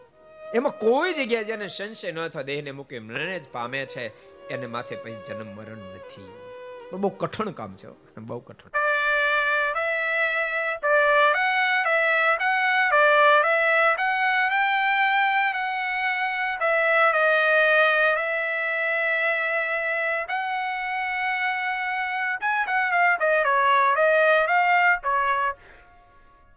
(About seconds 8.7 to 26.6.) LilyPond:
\new Staff \with { instrumentName = "trumpet" } { \time 4/4 \tempo 4 = 114 d''2 e''2 | d''4 fis''4 e''4 fis''4 | d''4 e''4 fis''4 g''4~ | g''4 fis''2 e''4 |
dis''2 e''2~ | e''2 fis''2~ | fis''2 gis''8 fis''8 f''8 dis''8 | cis''4 dis''4 f''4 cis''4 | }